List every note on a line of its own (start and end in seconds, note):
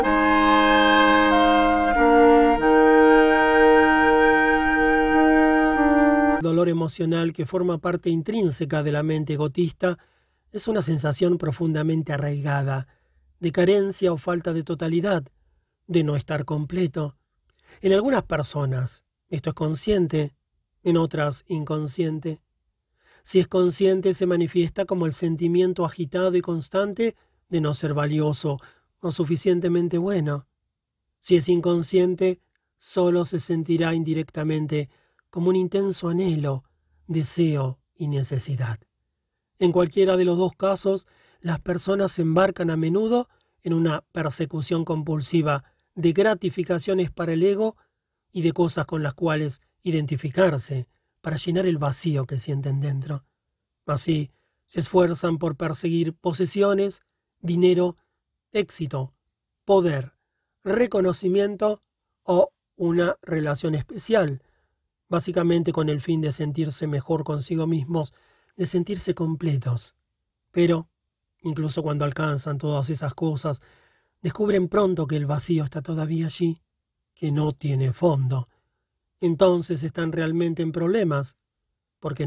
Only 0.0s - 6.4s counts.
0.00 1.96 G#3
0.00 1.91 D#4
0.00 1.94 C5
0.00 1.30 G#5
1.30 2.58 F5
1.93 2.58 A#3
1.93 2.57 D4
1.93 6.41 A#4
2.57 5.12 D#3
2.57 6.40 D#4
2.57 6.41 G5
5.12 5.75 D#4
5.75 6.39 D4